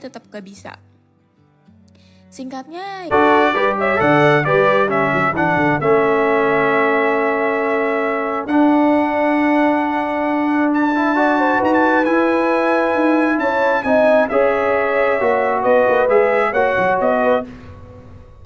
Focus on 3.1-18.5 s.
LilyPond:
<<
  \new Staff \with { instrumentName = "trumpet" } { \time 4/4 \tempo 4 = 134 d''4. e''8 fis''4 d''4 | e''4 fis''4 e''2~ | e''1 | fis''1~ |
fis''4 a''2 ais''16 a''8. | gis''2. a''4 | gis''4 e''2. | dis''4 e''4 fis''4 dis''4 | }
  \new Staff \with { instrumentName = "horn" } { \time 4/4 a'4 b'8 cis''8 d''4 b'4 | a'1~ | a'1~ | a'1~ |
a'2 d''8 c''8 b'4~ | b'2. cis''4 | dis''4 cis''2. | b'2 cis''4. b'8 | }
  \new Staff \with { instrumentName = "trombone" } { \time 4/4 fis'4 g'4 a'4 g'4 | cis'4 d'4 cis'2~ | cis'1 | d'1~ |
d'4. e'8 fis'2 | e'1 | dis'4 gis'2 fis'4~ | fis'4 gis'4 fis'2 | }
  \new Staff \with { instrumentName = "tuba" } { \time 4/4 d'4 g4 d4 g4~ | g8 fis8 e8 d8 a2~ | a1 | d'1~ |
d'2. dis'4 | e'2 dis'4 cis'4 | c'4 cis'2 ais4 | b8 ais8 gis4 ais8 fis8 b4 | }
>>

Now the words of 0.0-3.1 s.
tetap gak bisa. Singkatnya